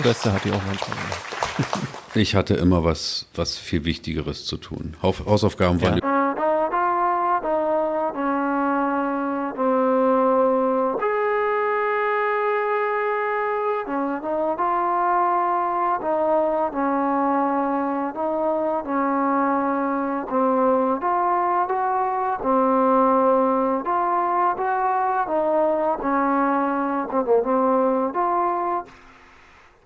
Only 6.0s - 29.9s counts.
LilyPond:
\new Staff \with { instrumentName = "trombone" } { \time 4/4 \tempo 4 = 84 cis'8 dis'8 f'4 dis'4 cis'4~ | cis'4 c'2 gis'4~ | gis'2. cis'8 dis'8 | f'2 dis'4 cis'4~ |
cis'4 dis'4 cis'2 | c'4 f'4 fis'4 c'4~ | c'4 f'4 fis'4 dis'4 | cis'4. c'16 ais16 c'4 f'4 | }